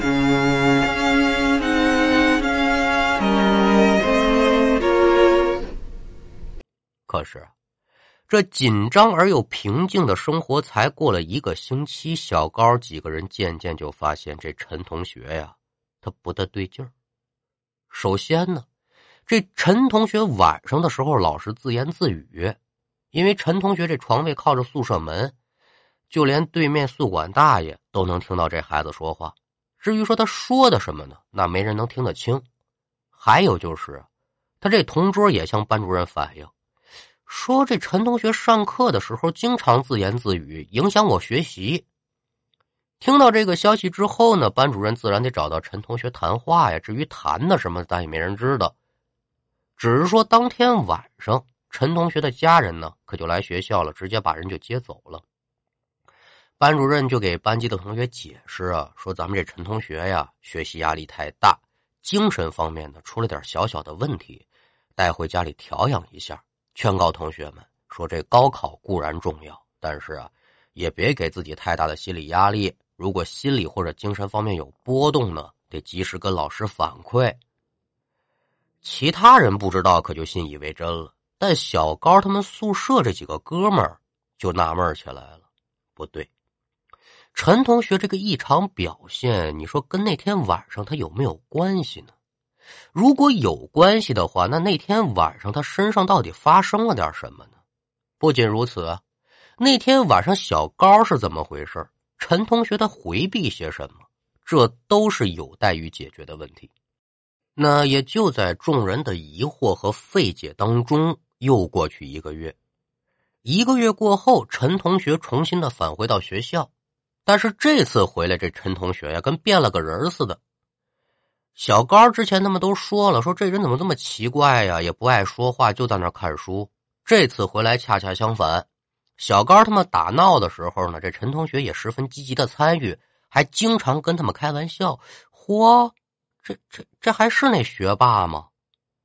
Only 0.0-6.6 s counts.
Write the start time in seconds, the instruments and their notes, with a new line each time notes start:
0.00 cello C#3, viola C#4, violin G#4 F5
0.85 cello C#4
1.59 cello C4, viola D#4, violin F#5
2.39 cello C#4, viola C#4, violin F5
3.19 cello G3, violin A#4 D#5
4.01 cello A3, viola C4, violin C5
4.79 cello A#3, viola F4, violin A#4 C#5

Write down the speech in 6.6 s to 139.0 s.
可是，这紧张而又平静的生活才过了一个星期，小高几个人渐渐就发现这陈同学呀，他不大对劲儿。首先呢。这陈同学晚上的时候老是自言自语，因为陈同学这床位靠着宿舍门，就连对面宿管大爷都能听到这孩子说话。至于说他说的什么呢，那没人能听得清。还有就是，他这同桌也向班主任反映，说这陈同学上课的时候经常自言自语，影响我学习。听到这个消息之后呢，班主任自然得找到陈同学谈话呀。至于谈的什么，咱也没人知道。只是说，当天晚上，陈同学的家人呢，可就来学校了，直接把人就接走了。班主任就给班级的同学解释啊，说咱们这陈同学呀，学习压力太大，精神方面呢出了点小小的问题，带回家里调养一下。劝告同学们说，这高考固然重要，但是啊，也别给自己太大的心理压力。如果心理或者精神方面有波动呢，得及时跟老师反馈。其他人不知道，可就信以为真了。但小高他们宿舍这几个哥们儿就纳闷起来了。不对，陈同学这个异常表现，你说跟那天晚上他有没有关系呢？如果有关系的话，那那天晚上他身上到底发生了点什么呢？不仅如此，那天晚上小高是怎么回事？陈同学他回避些什么？这都是有待于解决的问题。那也就在众人的疑惑和费解当中，又过去一个月。一个月过后，陈同学重新的返回到学校，但是这次回来，这陈同学呀，跟变了个人似的。小高之前他们都说了，说这人怎么这么奇怪呀，也不爱说话，就在那看书。这次回来恰恰相反，小高他们打闹的时候呢，这陈同学也十分积极的参与，还经常跟他们开玩笑。嚯！这这这还是那学霸吗？